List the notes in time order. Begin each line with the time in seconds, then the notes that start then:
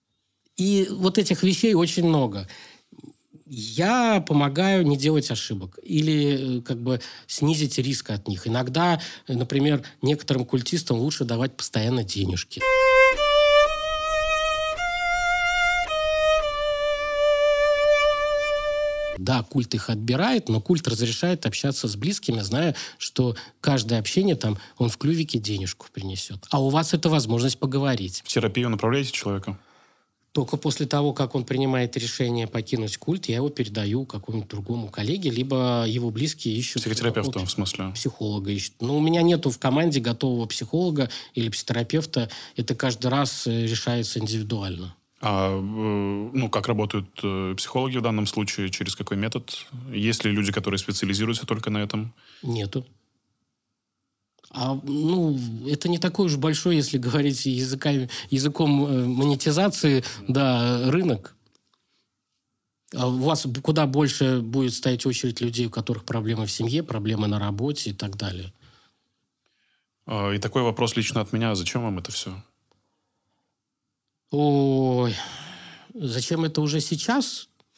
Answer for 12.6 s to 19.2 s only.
12.60 C5
13.17 D5
13.66 D#5
14.77 F5
15.88 D#5
16.41 D5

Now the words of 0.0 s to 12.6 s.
И вот этих вещей очень много. Я помогаю не делать ошибок или э, как бы снизить риск от них. Иногда, э, например, некоторым культистам лучше давать постоянно денежки.